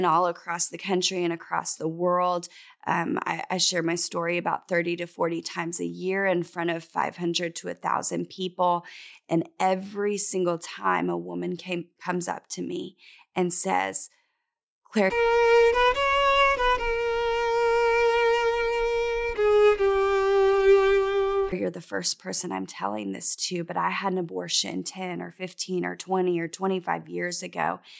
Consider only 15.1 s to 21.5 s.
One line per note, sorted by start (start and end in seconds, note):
15.10 15.72 A#4
15.72 15.94 B4
15.94 16.56 C#5
16.56 16.78 B4
16.78 19.35 A#4
19.36 19.78 G#4
19.78 21.49 G4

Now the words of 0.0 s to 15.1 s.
all across the country and across the world. Um, I, I, share my story about 30 to 40 times a year in front of 500 to 1,000 people. And every single time a woman came, comes up to me and says, Claire,